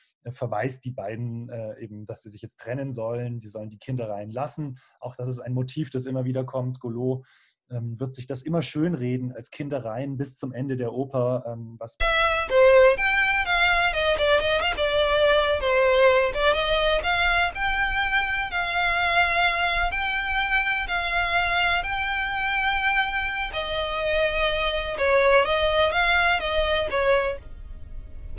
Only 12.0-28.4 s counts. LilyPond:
\new Staff \with { instrumentName = "violin" } { \time 4/4 \tempo 4 = 125 e''4 c''4 g''4 f''4 | dis''8 d''8 dis''8 f''16 d''4.~ d''16 c''8~ | c''4 d''8 dis''4 f''4 g''8~ | g''4. f''2~ f''8~ |
f''8 g''2 f''4.~ | f''8 g''2.~ g''8 | dis''2. cis''4 | dis''4 f''4 dis''4 cis''4 | }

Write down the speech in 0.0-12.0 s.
verweist die beiden äh, eben, dass sie sich jetzt trennen sollen, die sollen die Kinder reinlassen. Auch das ist ein Motiv, das immer wieder kommt. Golot ähm, wird sich das immer schönreden als Kindereien bis zum Ende der Oper, ähm, was